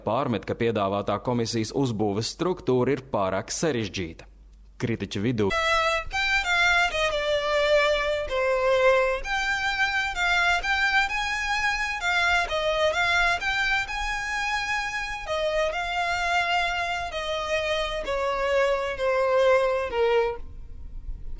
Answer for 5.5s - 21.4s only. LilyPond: \new Staff \with { instrumentName = "violin" } { \time 4/4 \tempo 4 = 129 e''4~ e''16 g''8. f''4 dis''8 d''8~ | d''2 c''2 | g''2 f''4 g''4 | gis''2 f''4 dis''4 |
f''4 g''4 gis''2~ | gis''4 dis''4 f''2~ | f''4 dis''2 cis''4~ | cis''4 c''2 ais'4 | }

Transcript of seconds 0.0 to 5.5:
pārmet, ka piedāvātā komisijas uzbūves struktūra ir pārāk sarežģīta. Kritiķu vidū